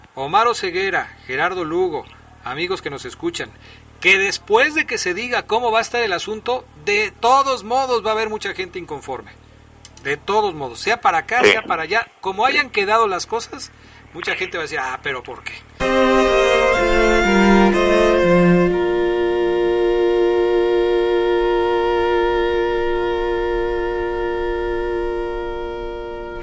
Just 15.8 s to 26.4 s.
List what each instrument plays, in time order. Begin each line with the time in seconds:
15.80 cello C4, viola G4, violin C5 D#5
16.27 cello A#3
16.73 viola F4, violin F5
16.79 cello A3
17.24 cello G3, violin A#4
17.73 cello A3, violin C5 D#5
18.19 cello F3, violin D5
18.68 cello A#3, violin A#4